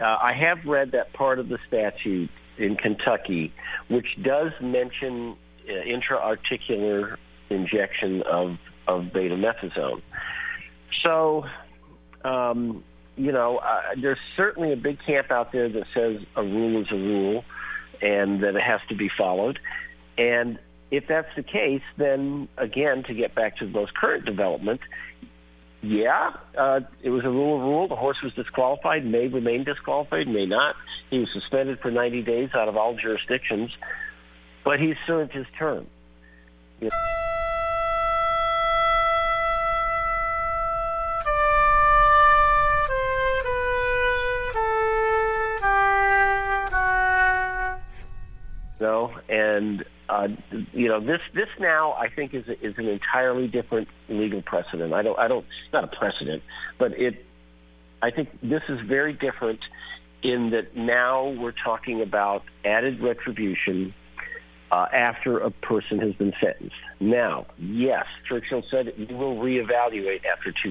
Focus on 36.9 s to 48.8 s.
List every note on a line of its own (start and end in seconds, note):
36.90 41.24 E5
41.24 42.88 D5
42.89 43.43 C5
43.44 44.53 B4
44.54 45.61 A4
45.61 46.70 G4
46.71 47.80 F#4